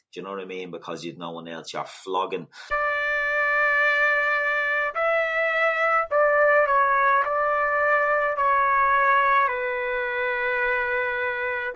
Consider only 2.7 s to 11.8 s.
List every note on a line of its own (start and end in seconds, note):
2.70 4.94 D5
4.94 6.08 E5
6.10 6.66 D5
6.66 7.23 C#5
7.24 8.36 D5
8.36 9.48 C#5
9.48 11.74 B4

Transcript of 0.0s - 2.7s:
Do you know what I mean? Because you've no one else. You're flogging,